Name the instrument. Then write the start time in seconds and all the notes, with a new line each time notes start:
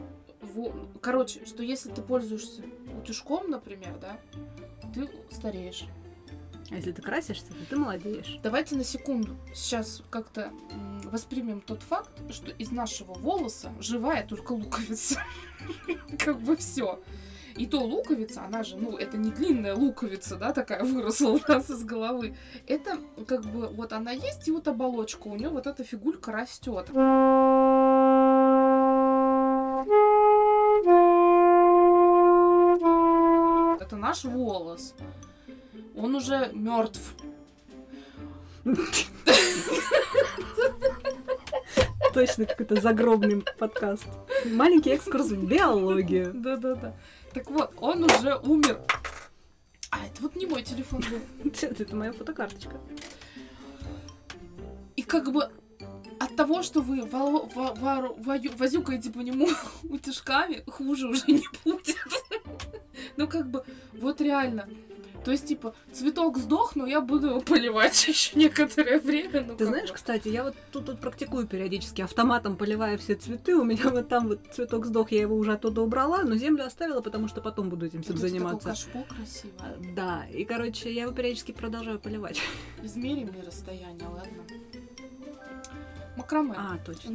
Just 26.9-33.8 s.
saxophone
26.90 C4
29.86 G#4
30.80 F4
32.77 E4